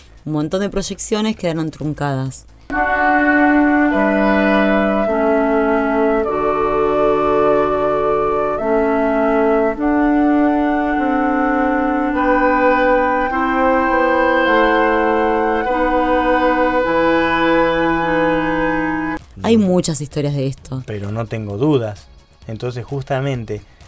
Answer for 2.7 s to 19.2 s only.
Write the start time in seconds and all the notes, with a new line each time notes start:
2.70 D4 F#4 F#5
3.90 G3 B4 E5
5.06 A3 C#4 A4
6.24 D3 F#4 D5
8.57 A3 C#4 E5
9.75 D4 F#5
10.98 C4
12.12 B3 B4 G5
13.30 C4 E4 C5
13.89 B3
14.45 A3 F#5
15.64 B3 D#4 B4
16.82 E3 E4 G#5
18.02 D#4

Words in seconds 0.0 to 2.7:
un montón de proyecciones quedaron truncadas.